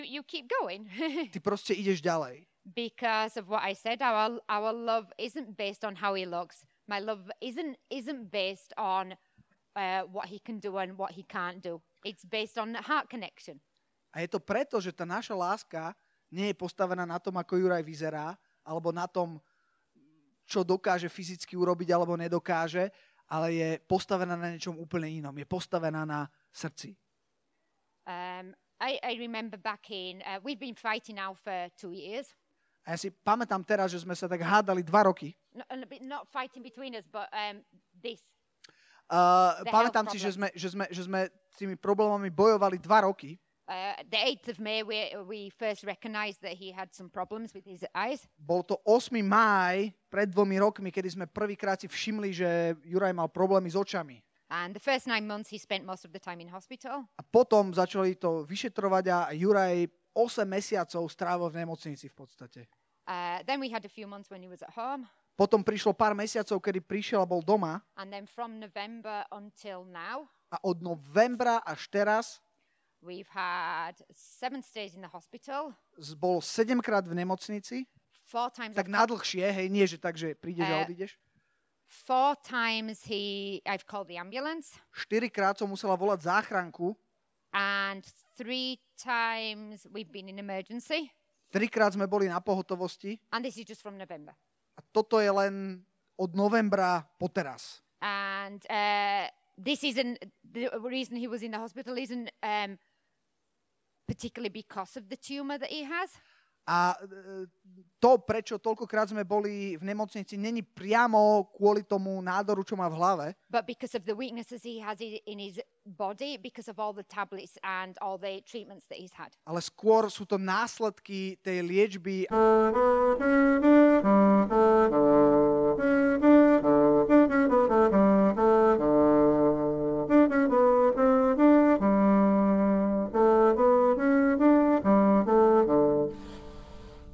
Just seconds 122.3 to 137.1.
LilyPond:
\new Staff \with { instrumentName = "bassoon" } { \time 4/4 \tempo 4 = 139 a4 b4 cis'4 d'4 | g4 a4 d2 | cis'4 d'4 d4 d'8 cis'8 | b8 a8 g4 a4 d4~ |
d2 d'8 cis'8 b4 | c'4 d'4 g2~ | g4 a4 b4 cis'4 | d'4 g4 a4 d4 | }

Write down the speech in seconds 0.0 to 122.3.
you keep going. Ty proste ideš ďalej. because of what I said, our, our love isn't based on how he looks. My love isn't, isn't based on uh, what he can do and what he can't do. It's based on heart connection. A je to preto, že tá naša láska nie je postavená na tom, ako Juraj vyzerá, alebo na tom, čo dokáže fyzicky urobiť alebo nedokáže, ale je postavená na niečom úplne inom. Je postavená na srdci. Um, I, I remember back in, uh, we've been fighting now for two years. A ja si pamätám teraz, že sme sa tak hádali dva roky. Not, not fighting between us, but um, this. Uh, pamätám si, že sme, že, sme, že sme tými problémami bojovali dva roky. Uh, the 8th of May, we, we first recognized that he had some problems with his eyes. Bol to 8. máj pred dvomi rokmi, kedy sme prvýkrát si všimli, že Juraj mal problémy s očami. And the first nine months, he spent most of the time in hospital. A potom začali to vyšetrovať a Juraj 8 mesiacov strávil v nemocnici v podstate. Uh, then we had a few months when he was at home. Potom prišlo pár mesiacov, kedy prišiel a bol doma And then from November until now, a od novembra až teraz we've had seven stays in the hospital, bol 7 krát v nemocnici, four times, tak nadlhšie, hej, nie že tak, že prídeš a Eh, odídeš. four times he, I've called the ambulance, 4 krát som musela volať záchranku, and three times we've been in emergency. trikrát sme boli na pohotovosti And this is just from November. a toto je len od novembra po teraz. And uh, this isn't the reason he was in the hospital isn't um, particularly because of the tumor that he has. A e, to, prečo toľkokrát sme boli v nemocnici, není priamo kvôli tomu nádoru, čo má v hlave, but because of the weaknesses he has in his body, because of all the tablets and all the treatments that he's had. ale skôr sú to následky tej liečby